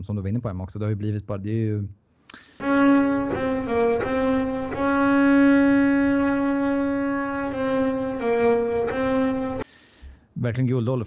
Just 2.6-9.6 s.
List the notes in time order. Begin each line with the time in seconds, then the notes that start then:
2.60 C#4
3.34 C4
3.67 A#3
4.02 C4
4.73 C#4
7.52 C4
8.19 A#3
8.90 C4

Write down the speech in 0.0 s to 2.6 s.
som du var inne på Emma också, det har ju blivit bara, det är ju